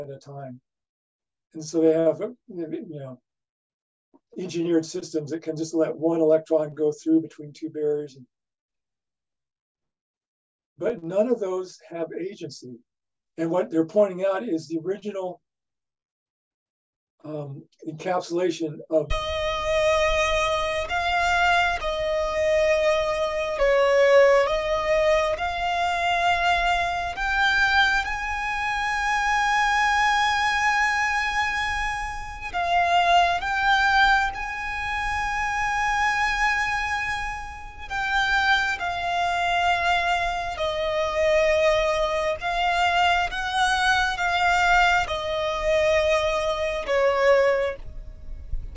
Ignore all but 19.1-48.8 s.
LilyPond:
\new Staff \with { instrumentName = "violin" } { \time 4/4 \tempo 4 = 67 dis''2 f''4 dis''4~ | dis''4 cis''4 dis''4 f''4~ | f''4 g''4 gis''2~ | gis''2. f''4 |
g''4 gis''2.~ | gis''4 g''4 f''2 | dis''2 f''4 fis''4 | f''4 dis''2 cis''4 | }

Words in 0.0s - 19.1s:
at a time and so they have you know engineered systems that can just let one electron go through between two barriers. And, but none of those have agency. And what they're pointing out is the original um, encapsulation of